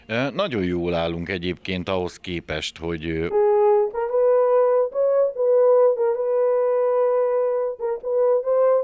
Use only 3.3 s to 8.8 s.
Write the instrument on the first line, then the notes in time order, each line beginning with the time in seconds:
horn
3.30 G#4
3.93 A#4
4.09 B4
4.92 C#5
5.35 B4
5.97 A#4
6.15 B4
7.79 A#4
8.03 B4
8.43 C5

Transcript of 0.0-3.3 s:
Nagyon jól állunk egyébként ahhoz képest, hogy,